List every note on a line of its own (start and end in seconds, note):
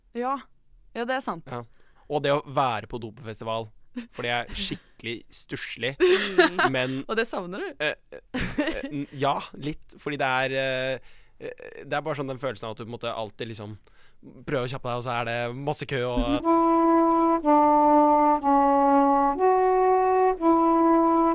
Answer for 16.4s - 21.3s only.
16.40 17.38 E4
17.41 18.39 D4
18.39 19.35 C#4
19.35 20.33 F#4
20.37 21.34 E4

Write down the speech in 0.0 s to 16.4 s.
Ja. ja, det er sant. Ja. Og det å være på do på festival. For det er skikkelig stusslig. Men Og det savner du? eh, eh, n- Ja, litt. Fordi det er eh, eh, Det er bare sånn den følelsen av at du på en måte alltid liksom prøver å kjappe deg, og så er det masse kø, og